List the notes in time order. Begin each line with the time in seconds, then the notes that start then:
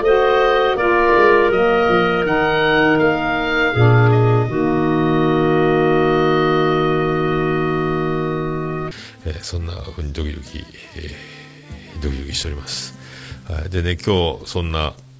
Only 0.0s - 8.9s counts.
0.00 A3 F#4 C5 D#5
0.75 A#3 F4 A#4 D5
1.16 G#3
1.49 F#3 A#3 D#5
1.88 F3
2.24 D#3 D#4 F#5
2.98 A#3 F5
3.72 A#2 D4 G#4
4.11 D#5
4.47 D#3 A#3 F#4